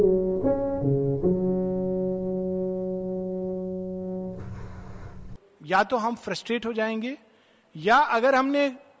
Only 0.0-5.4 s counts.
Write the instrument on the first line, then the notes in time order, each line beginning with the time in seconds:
tuba
0.00 F#3
0.43 C#4
0.81 C#3
1.22 F#3